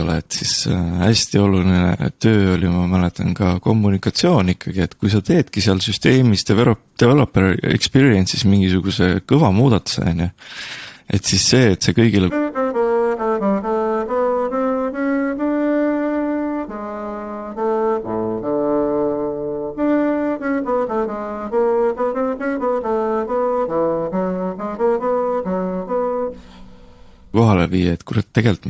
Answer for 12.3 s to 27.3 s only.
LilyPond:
\new Staff \with { instrumentName = "bassoon" } { \time 4/4 \tempo 4 = 137 d'8 c'8 ais4 a8 g8 a4 | b4 c'4 cis'4 d'4~ | d'2 gis2 | a4 a,4 d2~ |
d4 d'4. cis'8 b8 a8 | gis4 ais4 b8 c'8 cis'8 b8 | a4 b4 e4 fis4 | gis8 ais8 b4 fis4 b4 | }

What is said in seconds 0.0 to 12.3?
ole, et siis äh, hästi oluline töö oli, ma mäletan ka kommunikatsioon ikkagi, et kui sa teedki seal süsteemis develop, developer experience'is mingisuguse kõva muudatuse, on ju et siis see, et see kõigile